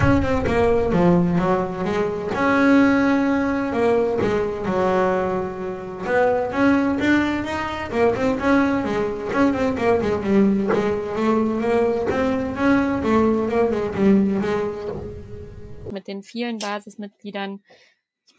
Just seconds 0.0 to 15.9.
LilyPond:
\new Staff \with { instrumentName = "double bass" } { \time 4/4 \tempo 4 = 129 cis'8 c'8 ais4 f4 fis4 | gis4 cis'2. | ais4 gis4 fis2~ | fis4 b4 cis'4 d'4 |
dis'4 ais8 c'8 cis'4 gis4 | cis'8 c'8 ais8 gis8 g4 gis4 | a4 ais4 c'4 cis'4 | a4 ais8 gis8 g4 gis4 | }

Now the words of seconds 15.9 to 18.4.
mit den vielen Basismitgliedern. Ich